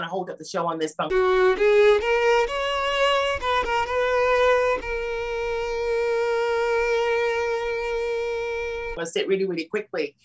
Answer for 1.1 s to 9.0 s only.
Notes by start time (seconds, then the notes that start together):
1.10 F#4
1.57 G#4
2.01 A#4
2.47 C#5
3.40 B4
3.64 A#4
3.86 B4
4.81 A#4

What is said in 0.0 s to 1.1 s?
to hold up the show on this, but I'm